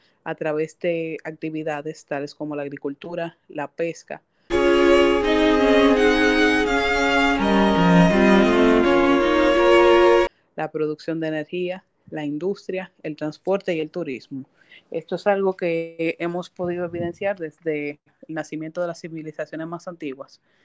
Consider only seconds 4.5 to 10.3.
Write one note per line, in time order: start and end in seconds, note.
4.50 5.21 C#4
4.50 5.22 F4
4.50 7.38 G#4
4.50 5.23 C#5
5.21 6.65 C4
5.21 5.58 D#4
5.21 5.96 D#5
5.58 5.94 C#4
5.95 6.67 D#4
5.95 6.66 F#5
6.65 7.37 C#4
6.65 8.12 C#4
6.65 7.38 F5
7.38 7.74 G3
7.38 8.10 A#4
7.38 8.84 D#5
7.76 8.10 F3
8.10 8.45 G3
8.10 8.83 C4
8.10 9.55 F4
8.45 8.81 A3
8.83 10.27 A#3
8.83 9.20 C#4
8.83 10.27 C#5
9.20 9.53 D#4
9.53 10.26 F4
9.53 10.27 A#4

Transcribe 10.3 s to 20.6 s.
la producción de energía, la industria, el transporte y el turismo. Esto es algo que hemos podido evidenciar desde el nacimiento de las civilizaciones más antiguas.